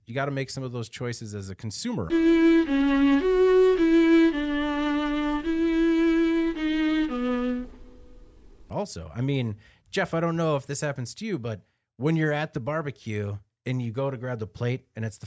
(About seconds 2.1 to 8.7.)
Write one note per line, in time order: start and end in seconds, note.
2.10 2.66 E4
2.66 3.20 C#4
3.20 3.76 F#4
3.77 4.32 E4
4.32 5.43 D4
5.43 6.54 E4
6.55 7.08 D#4
7.08 7.64 B3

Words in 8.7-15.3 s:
Also, I mean, Jeff, I don't know if this happens to you, but when you're at the barbecue and you go to grab the plate and it's the